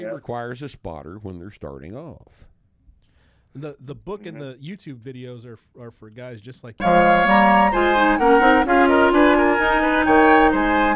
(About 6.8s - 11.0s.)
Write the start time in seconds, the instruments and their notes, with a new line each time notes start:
6.80 bassoon F3, clarinet G#3, oboe C#5, flute F5
7.23 bassoon G3, clarinet A#3, flute A#5
7.71 bassoon G#3, clarinet F4, oboe C5, flute G#5
7.95 clarinet D#4
8.17 bassoon A#3, clarinet C#4, oboe A#4, flute F#5
8.40 bassoon C4, clarinet D#4
8.65 bassoon C#4, clarinet F4, oboe G#4, flute F5
8.87 oboe A#4, flute D#5
9.11 bassoon D4, oboe B4, flute G#5
9.37 oboe A#4
9.59 bassoon D#4, clarinet D#4
9.82 oboe B4
10.04 bassoon D#3, oboe C#5, flute G5
10.51 bassoon G#3, oboe C5, flute G#5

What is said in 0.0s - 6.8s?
Yeah. requires a spotter when they're starting off. The the book and the YouTube videos are are for guys just like